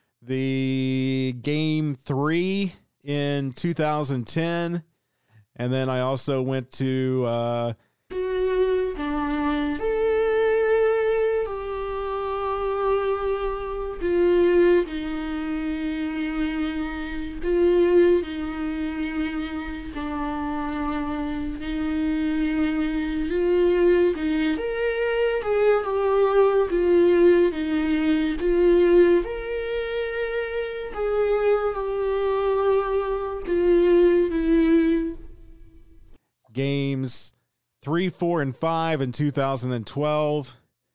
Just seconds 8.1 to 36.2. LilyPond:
\new Staff \with { instrumentName = "viola" } { \time 4/4 \tempo 4 = 71 fis'4 d'4 a'2 | g'2. f'4 | dis'2. f'4 | dis'2 d'2 |
dis'2 f'4 dis'8 ais'8~ | ais'8 gis'8 g'4 f'4 dis'4 | f'4 ais'2 gis'4 | g'2 f'4 e'4 | }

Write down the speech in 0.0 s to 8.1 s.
the game three in 2010, and then I also went to uh,